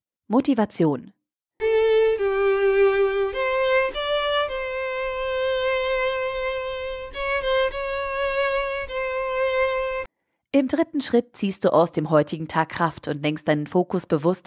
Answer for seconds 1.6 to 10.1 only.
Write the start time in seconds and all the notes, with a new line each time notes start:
1.60 A4
2.18 G4
3.33 C5
3.94 D5
4.48 C5
7.13 C#5
7.41 C5
7.71 C#5
8.88 C5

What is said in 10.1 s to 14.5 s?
Im dritten Schritt ziehst du aus dem heutigen Tag Kraft und lenkst deinen Fokus bewusst